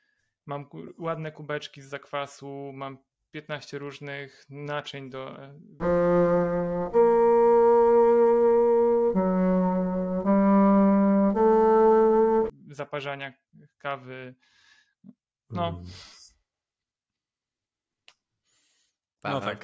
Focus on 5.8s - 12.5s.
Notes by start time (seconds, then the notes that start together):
5.80 F3
6.92 A#3
9.13 F#3
10.23 G3
11.33 A3